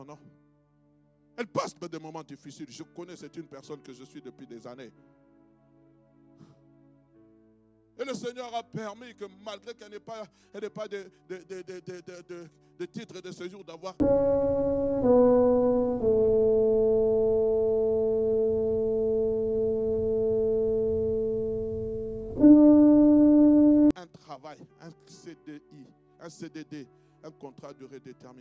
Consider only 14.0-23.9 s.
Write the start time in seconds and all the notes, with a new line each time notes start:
14.00 C#4
15.02 B3
16.00 A3
22.39 D4